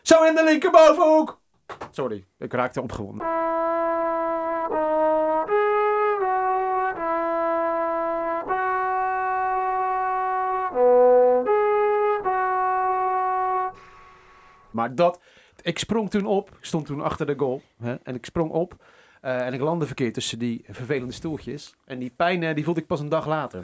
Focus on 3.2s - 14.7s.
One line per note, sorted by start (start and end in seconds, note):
3.20 4.70 E4
4.72 5.47 D#4
5.47 6.20 G#4
6.20 6.95 F#4
6.95 8.45 E4
8.48 10.72 F#4
10.72 11.45 B3
11.45 12.20 G#4
12.24 13.74 F#4